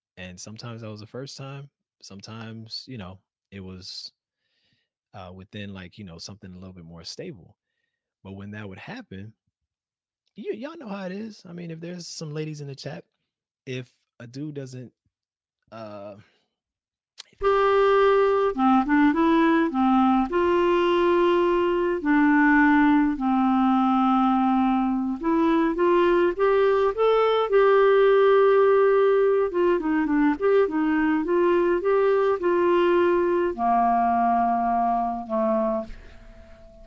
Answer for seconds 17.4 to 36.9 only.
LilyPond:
\new Staff \with { instrumentName = "clarinet" } { \time 4/4 \tempo 4 = 104 g'2 c'8 d'8 e'4 | c'4 f'2. | d'2 c'2~ | c'4. e'4 f'4 g'8~ |
g'8 a'4 g'2~ g'8~ | g'4 f'8 dis'8 d'8 g'8 dis'4 | f'4 g'4 f'2 | ais2. a4 | }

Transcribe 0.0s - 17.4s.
And sometimes that was the first time. Sometimes, you know, it was uh, within like, you know, something a little bit more stable. But when that would happen, you, y'all know how it is. I mean, if there's some ladies in the chat, if a dude doesn't, uh, if